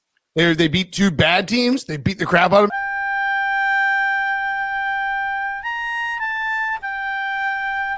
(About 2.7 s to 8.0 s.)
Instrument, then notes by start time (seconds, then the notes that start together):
clarinet
2.70 G5
5.63 A#5
6.19 A5
6.81 G5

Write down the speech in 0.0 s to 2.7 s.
They they beat two bad teams. They beat the crap out of them.